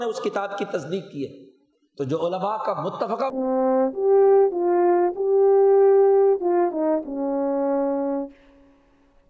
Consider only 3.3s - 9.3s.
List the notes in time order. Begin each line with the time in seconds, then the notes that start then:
3.30 C4
3.93 G4
4.50 F4
5.15 G4
6.40 F4
6.71 D#4
7.05 C#4